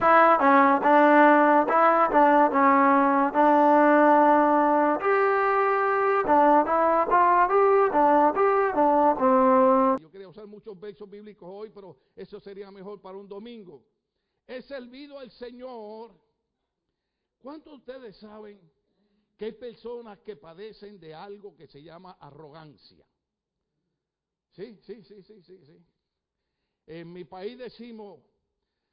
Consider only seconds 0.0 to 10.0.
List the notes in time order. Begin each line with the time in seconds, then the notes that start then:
0.00 E4
0.39 C#4
0.83 D4
1.69 E4
2.11 D4
2.51 C#4
3.33 D4
5.00 G4
6.26 D4
6.65 E4
7.10 F4
7.49 G4
7.92 D4
8.35 G4
8.74 D4
9.19 C4